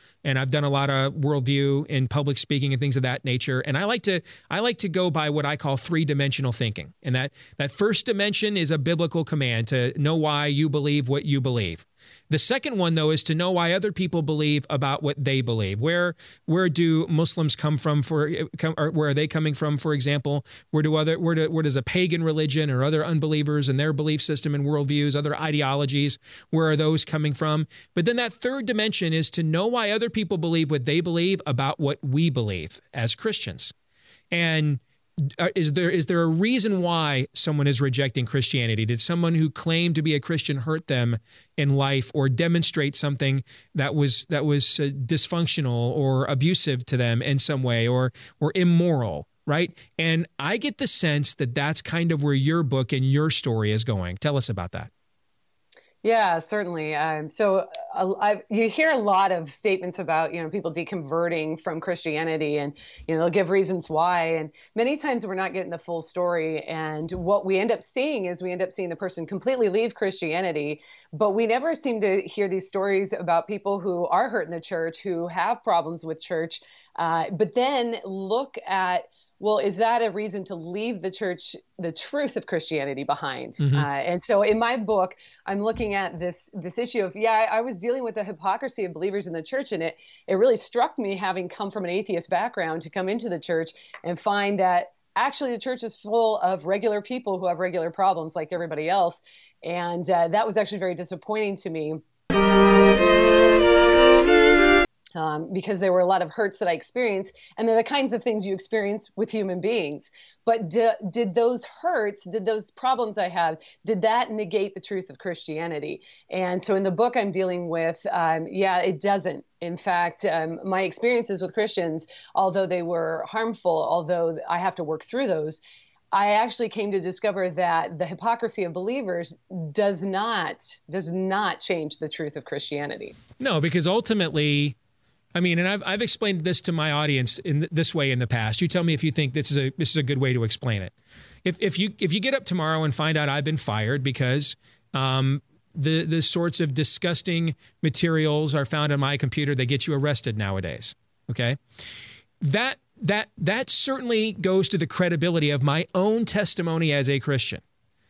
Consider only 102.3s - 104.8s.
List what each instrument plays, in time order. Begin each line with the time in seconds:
102.30 cello G3, viola G4, violin A#4 D#5
102.97 cello A3, viola F4, violin C5
103.58 cello A#3, violin A#4 D5
103.94 cello C4
104.23 cello D4, violin A4 F5
104.56 violin G4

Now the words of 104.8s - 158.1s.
um, because there were a lot of hurts that I experienced, and they're the kinds of things you experience with human beings. But d- did those hurts, did those problems I had, did that negate the truth of Christianity? And so in the book I'm dealing with, um, yeah, it doesn't. In fact, um, my experiences with Christians, although they were harmful, although I have to work through those, I actually came to discover that the hypocrisy of believers does not does not change the truth of Christianity. No, because ultimately I mean, and I've, I've explained this to my audience in th- this way in the past. You tell me if you think this is a this is a good way to explain it. If if you if you get up tomorrow and find out I've been fired because um, the the sorts of disgusting materials are found on my computer that get you arrested nowadays, okay, that that that certainly goes to the credibility of my own testimony as a Christian.